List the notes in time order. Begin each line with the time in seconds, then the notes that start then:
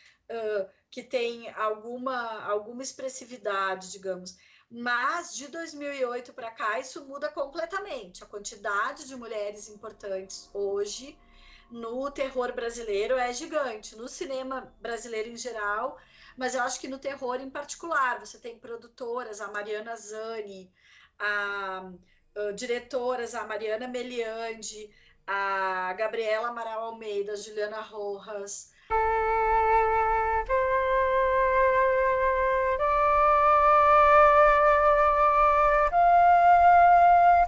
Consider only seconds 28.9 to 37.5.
28.90 A4
30.48 C5
32.78 D5
35.91 F5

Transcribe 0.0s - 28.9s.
uh, que têm alguma, alguma expressividade, digamos. Mas de 2008 para cá, isso muda completamente. A quantidade de mulheres importantes hoje no terror brasileiro é gigante. No cinema brasileiro em geral, mas eu acho que no terror em particular, você tem produtoras, a Mariana Zani, a, a diretoras, a Mariana Meliandi, a Gabriela Amaral Almeida, a Juliana Rojas,